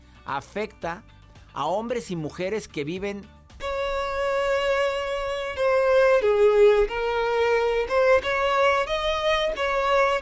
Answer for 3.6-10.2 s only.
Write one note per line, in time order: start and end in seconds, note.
3.60 5.56 C#5
5.56 6.21 C5
6.21 6.87 G#4
6.88 7.86 A#4
7.88 8.21 C5
8.23 8.86 C#5
8.86 9.52 D#5
9.56 10.21 C#5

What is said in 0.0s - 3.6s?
afecta a hombres y mujeres que viven